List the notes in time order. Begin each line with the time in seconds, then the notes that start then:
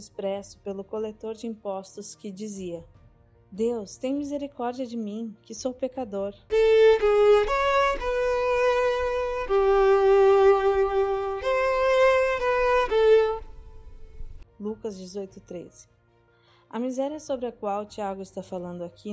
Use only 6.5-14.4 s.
6.50 A4
7.00 G#4
7.47 C#5
8.00 B4
9.47 G4
11.42 C5
12.39 B4
12.89 A4